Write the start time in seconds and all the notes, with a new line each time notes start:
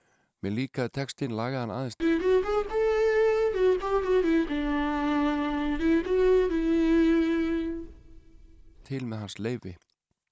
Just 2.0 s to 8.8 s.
2.00 E4
2.20 F#4
2.43 G#4
2.70 A4
3.54 F#4
3.81 G4
4.03 F#4
4.23 E4
4.48 D4
5.79 E4
6.05 F#4
6.49 E4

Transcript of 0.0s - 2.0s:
Mér líkaði textin lagaði hann aðeins